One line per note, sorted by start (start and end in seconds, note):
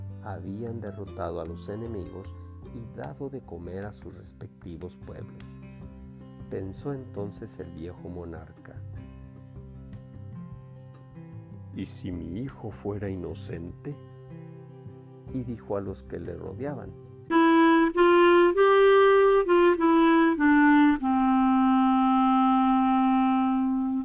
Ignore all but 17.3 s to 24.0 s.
17.30 17.91 E4
17.94 18.54 F4
18.54 19.45 G4
19.45 19.76 F4
19.77 20.36 E4
20.36 20.97 D4
21.00 24.05 C4